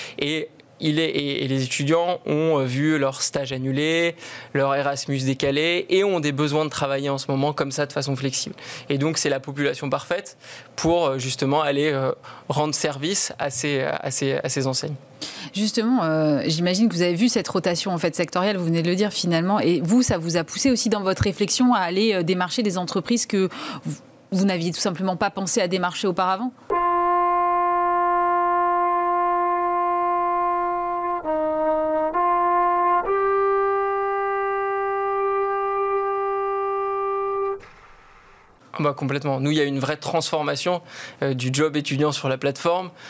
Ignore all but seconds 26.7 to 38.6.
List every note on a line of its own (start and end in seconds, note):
26.70 31.23 F4
31.23 32.13 D#4
32.13 33.03 F4
33.05 37.60 G4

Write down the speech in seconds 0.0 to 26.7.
et il est, et, les étudiants ont vu leur stage annulé, leur Erasmus décalé et ont des besoins de travailler en ce moment comme ça de façon flexible. Et donc c'est la population parfaite pour euh, justement aller euh, rendre service à ces, à ces, à ces enseignes. Justement, euh, j'imagine que vous avez vu cette rotation en fait sectorielle, vous venez de le dire finalement, et vous, ça vous a poussé aussi dans votre réflexion à aller démarcher des entreprises que vous, vous n'aviez tout simplement pas pensé à démarcher auparavant?